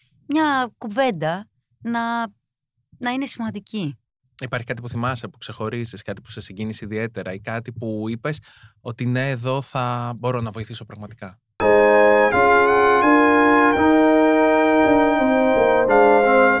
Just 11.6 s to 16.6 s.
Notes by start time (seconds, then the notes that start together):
11.60 G#3 D#4 C5 G#5
12.31 C#4 F4 G#4 F5
12.67 F#5
13.01 D4 A#4 G#5
13.72 D#4 G5
14.85 D4
15.18 C4 C5
15.55 A#3
15.86 G#3 D4 F5
16.24 C4